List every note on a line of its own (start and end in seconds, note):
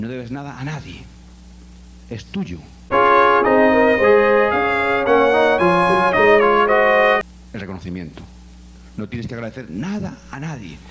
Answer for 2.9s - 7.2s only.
2.90 3.44 C#4
2.90 3.44 F4
2.90 3.72 G#4
2.90 3.43 C#5
3.43 3.99 C4
3.43 3.98 D#4
3.43 4.50 D#5
3.72 3.97 A#4
3.97 4.52 G#3
3.97 4.51 C5
4.03 5.06 G#4
4.50 5.06 C#4
4.50 6.65 C#5
4.50 5.05 F5
5.06 5.59 A#3
5.06 5.32 C#4
5.06 5.58 F#5
5.32 5.59 D#4
5.58 5.86 F3
5.58 6.13 F4
5.58 6.12 G#5
5.88 6.15 F#3
6.12 7.21 G#3
6.12 6.40 D#4
6.12 6.39 D#5
6.39 6.67 F4
6.39 6.66 C#5
6.65 7.21 F#4
6.65 7.20 C5
6.65 7.21 D#5